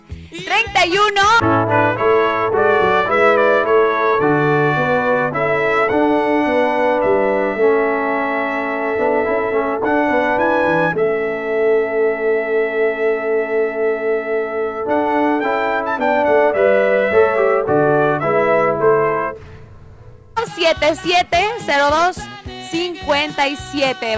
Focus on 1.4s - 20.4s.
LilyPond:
<<
  \new Staff \with { instrumentName = "trumpet" } { \time 4/4 \tempo 4 = 107 a'8 b'8 cis''4 d''4 e''8 d''8 | cis''4 d''2 e''4 | fis''2 e''2~ | e''2. fis''4 |
gis''4 e''2.~ | e''1 | fis''4 g''8. a''16 g''8 fis''8 e''4~ | e''4 d''4 e''4 c''4 | }
  \new Staff \with { instrumentName = "horn" } { \time 4/4 e'4 a'2 b'4 | a'2 b'4 a'4~ | a'4 b'2 a'4~ | a'2.~ a'8 b'8~ |
b'4 a'2.~ | a'1~ | a'2 d''2 | cis''4 a'4 b'4 a'4 | }
  \new Staff \with { instrumentName = "trombone" } { \time 4/4 cis'8 d'8 e'4 fis'4 e'4~ | e'4 fis'2 e'4 | d'2. cis'4~ | cis'4. d'8 e'8 cis'8 d'4~ |
d'4 cis'2.~ | cis'1 | d'4 e'4 d'4 b'4 | a'8 g'8 fis'4 e'2 | }
  \new Staff \with { instrumentName = "tuba" } { \time 4/4 a,4 a4 gis8 fis8 gis4 | a4 d4 b4 cis'4 | d'4 b4 g4 a4~ | a4. b8 cis'8 a8 d'8 b8 |
e'8 e8 a2.~ | a1 | d'4 cis'4 b8 a8 g4 | a4 d4 gis4 a4 | }
>>